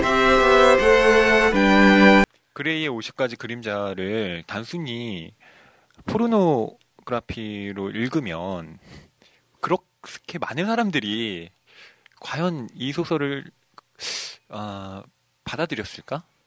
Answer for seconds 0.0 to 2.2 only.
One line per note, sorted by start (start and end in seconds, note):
0.00 0.40 C4
0.00 1.50 C5
0.00 0.77 E5
0.06 0.81 G4
0.40 0.77 B3
0.78 1.52 A3
0.78 1.53 A4
0.78 1.53 F#5
1.50 2.24 G3
1.50 2.24 D4
1.50 2.24 B4
1.50 2.24 G5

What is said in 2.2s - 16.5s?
그레이의 50가지 그림자를 단순히 포르노그라피로 읽으면 그렇게 많은 사람들이 과연 이 소설을 아, 받아들였을까?